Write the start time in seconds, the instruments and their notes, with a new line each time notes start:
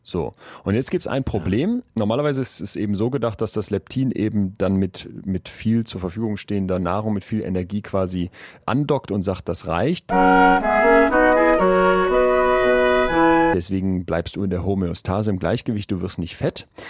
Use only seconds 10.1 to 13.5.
10.10 bassoon F#3, clarinet C#4, oboe A#4, flute F#5
10.59 bassoon G#3, clarinet B3, oboe G#4, flute E5
10.81 bassoon A#3, clarinet C#4
11.09 bassoon B3, clarinet D#4, oboe F#4, flute D#5
11.34 clarinet E4, oboe G#4
11.56 bassoon F#3, clarinet F#4, oboe A#4, flute C#5
12.08 bassoon B3, oboe B4, flute D#5
12.61 bassoon B2
13.07 bassoon E3, clarinet E4, flute G#5